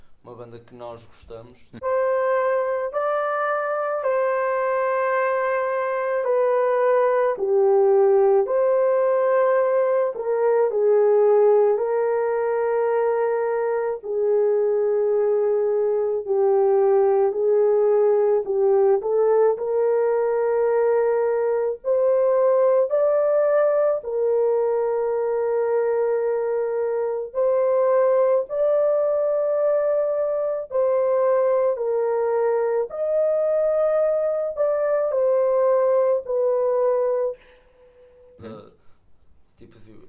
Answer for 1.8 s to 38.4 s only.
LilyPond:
\new Staff \with { instrumentName = "horn" } { \time 4/4 \tempo 4 = 54 c''4 d''4 c''2 | b'4 g'4 c''4. ais'8 | gis'4 ais'2 gis'4~ | gis'4 g'4 gis'4 g'8 a'8 |
ais'2 c''4 d''4 | ais'2. c''4 | d''2 c''4 ais'4 | dis''4. d''8 c''4 b'4 | }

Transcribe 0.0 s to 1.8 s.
uma banda que nós gostamos Uhum.